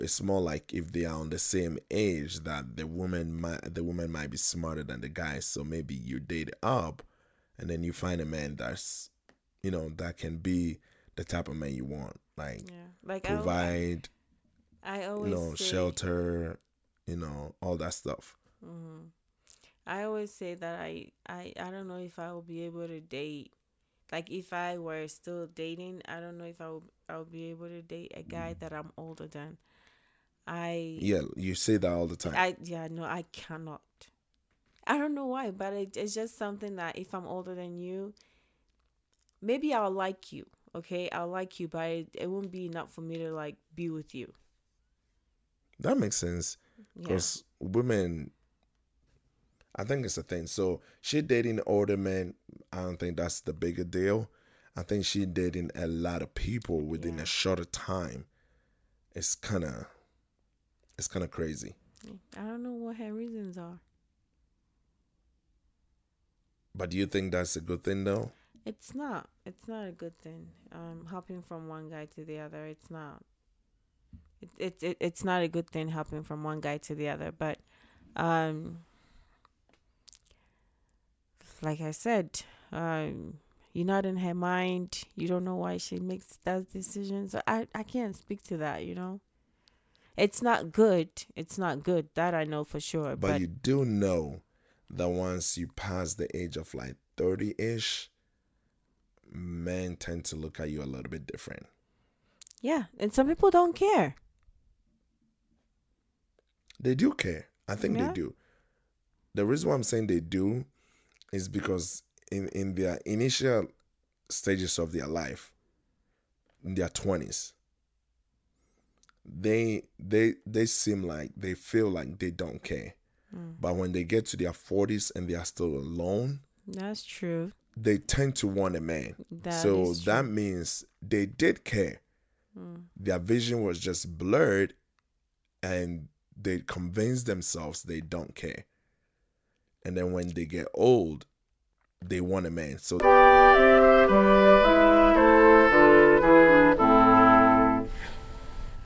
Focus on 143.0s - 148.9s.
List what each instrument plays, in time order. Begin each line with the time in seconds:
143.00 bassoon B3, clarinet G4, oboe D5, flute G5
143.54 bassoon C4, flute E5
143.81 oboe C5
144.07 bassoon G3, oboe B4, flute D5
144.60 bassoon G#3, clarinet E4, flute E5
145.14 bassoon A3, oboe A4, flute C5
145.70 bassoon D3, clarinet F4, flute B4
146.21 bassoon E3, clarinet E4, oboe G#4
146.48 clarinet D4
146.76 bassoon A2, clarinet C4, oboe E4, flute A4